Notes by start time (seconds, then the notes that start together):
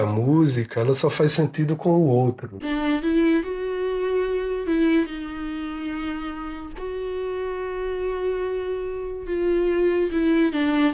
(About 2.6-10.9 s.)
2.62 D4
3.02 E4
3.43 F#4
4.66 E4
5.05 D#4
6.77 F#4
9.27 F4
10.11 E4
10.52 D4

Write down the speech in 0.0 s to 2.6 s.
música, ela só faz sentido com o outro.